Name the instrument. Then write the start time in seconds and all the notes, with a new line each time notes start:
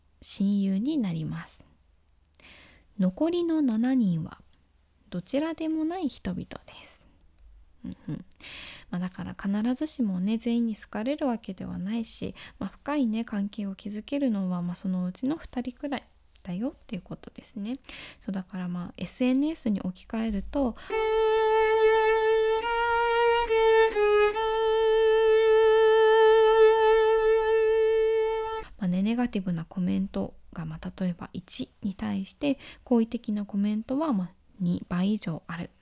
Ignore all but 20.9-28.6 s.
violin
20.90 A4
22.61 A#4
23.48 A4
23.93 G#4
24.34 A4